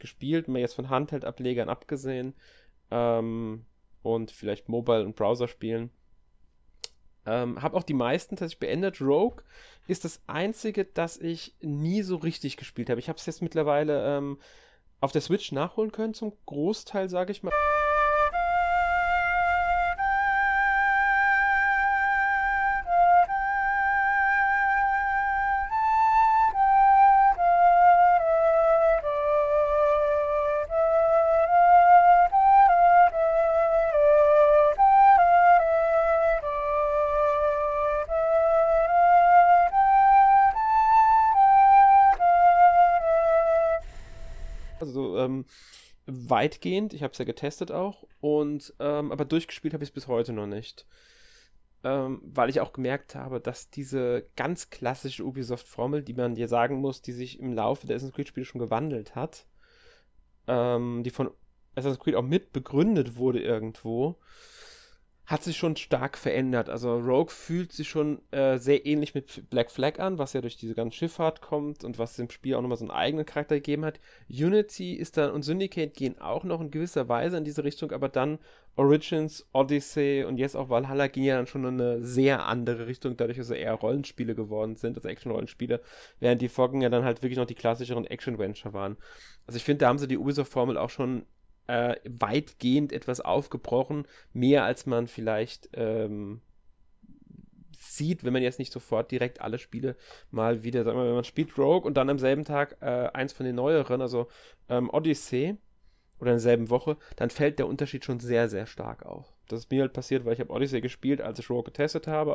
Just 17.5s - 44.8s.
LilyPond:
\new Staff \with { instrumentName = "flute" } { \time 4/4 \tempo 4 = 73 d''4 f''2 g''4~ | g''2~ g''8 f''8 g''4~ | g''2 a''4 g''4 | f''4 e''4 d''2 |
e''4 f''4 g''8 f''8 e''4 | d''4 g''8 f''8 e''4 d''4~ | d''4 e''4 f''4 g''4 | a''4 g''4 f''4 e''4 | }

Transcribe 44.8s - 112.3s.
Also ähm, weitgehend. Ich habe es ja getestet auch. Und ähm, aber durchgespielt habe ich es bis heute noch nicht. Ähm, weil ich auch gemerkt habe, dass diese ganz klassische Ubisoft-Formel, die man dir sagen muss, die sich im Laufe der Assassin's Creed-Spiele schon gewandelt hat, ähm, die von Assassin's Creed auch mit begründet wurde irgendwo, hat sich schon stark verändert. Also Rogue fühlt sich schon äh, sehr ähnlich mit Black Flag an, was ja durch diese ganze Schifffahrt kommt und was dem Spiel auch nochmal so einen eigenen Charakter gegeben hat. Unity ist dann und Syndicate gehen auch noch in gewisser Weise in diese Richtung, aber dann Origins, Odyssey und jetzt auch Valhalla gehen ja dann schon in eine sehr andere Richtung, dadurch, dass sie eher Rollenspiele geworden sind, also Action-Rollenspiele, während die Vorgänger dann halt wirklich noch die klassischeren Action-Venture waren. Also ich finde, da haben sie die Ubisoft-Formel auch schon äh, weitgehend etwas aufgebrochen, mehr als man vielleicht ähm, sieht, wenn man jetzt nicht sofort direkt alle Spiele mal wieder, sagen wir, wenn man spielt Rogue und dann am selben Tag äh, eins von den neueren, also ähm, Odyssey oder in derselben Woche, dann fällt der Unterschied schon sehr, sehr stark auf. Das ist mir halt passiert, weil ich habe Odyssey gespielt, als ich Rogue getestet habe